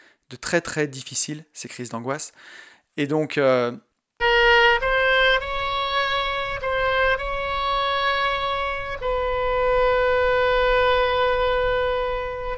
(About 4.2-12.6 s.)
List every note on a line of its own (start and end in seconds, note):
4.20 4.79 A#4
4.81 5.40 C5
5.40 6.60 C#5
6.61 7.18 C5
7.18 8.98 C#5
9.01 12.58 B4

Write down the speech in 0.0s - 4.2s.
très très difficile, ces crises d'angoisse. Et donc, euh,